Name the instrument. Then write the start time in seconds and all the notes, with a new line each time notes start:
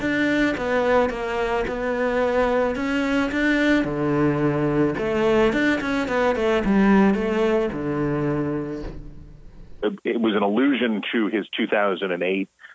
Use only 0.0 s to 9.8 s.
cello
0.00 D4
0.57 B3
1.09 A#3
1.67 B3
2.75 C#4
3.31 D4
3.84 D3
4.98 A3
5.52 D4
5.80 C#4
6.08 B3
6.35 A3
6.65 G3
7.14 A3
7.72 D3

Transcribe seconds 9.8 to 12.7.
it was an allusion to his 2008